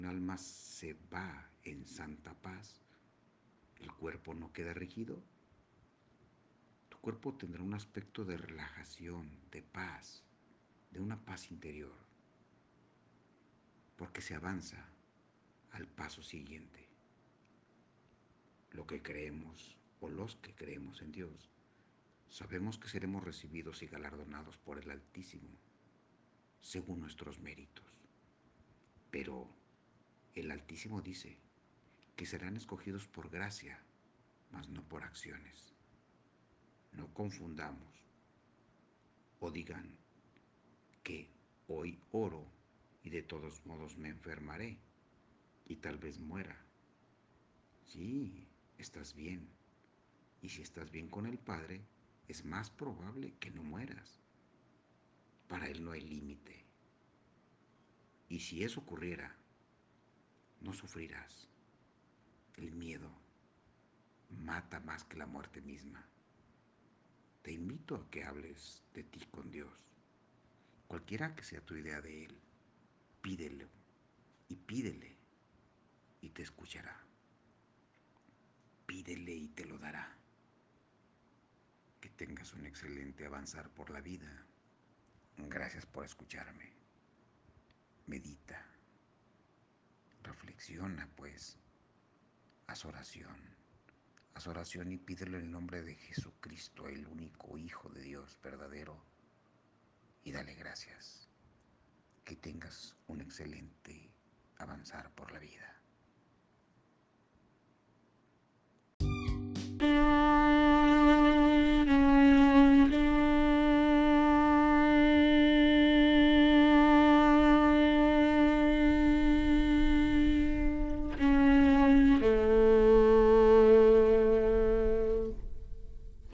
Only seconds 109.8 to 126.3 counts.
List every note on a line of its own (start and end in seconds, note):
109.80 111.86 D4
111.86 112.89 C#4
112.90 121.17 D4
121.18 122.21 C#4
122.21 125.31 A3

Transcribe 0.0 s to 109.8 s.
alma se va en santa paz, el cuerpo no queda rígido? Tu cuerpo tendrá un aspecto de relajación, de paz, de una paz interior, porque se avanza al paso siguiente. Lo que creemos o los que creemos en Dios, sabemos que seremos recibidos y galardonados por el Altísimo, según nuestros méritos. Pero el Altísimo dice que serán escogidos por gracia, mas no por acciones. No confundamos o digan que hoy oro y de todos modos me enfermaré y tal vez muera. Sí, estás bien. Y si estás bien con el Padre, es más probable que no mueras. Para Él no hay límite. Y si eso ocurriera, no sufrirás. El miedo mata más que la muerte misma. Te invito a que hables de ti con Dios. Cualquiera que sea tu idea de Él, pídelo y pídele y te escuchará. Pídele y te lo dará. Que tengas un excelente avanzar por la vida. Gracias por escucharme. Medita. Reflexiona, pues. Haz oración. Haz oración y pídelo en el nombre de Jesucristo, el único Hijo de Dios verdadero. Y dale gracias. Que tengas un excelente avanzar por la vida.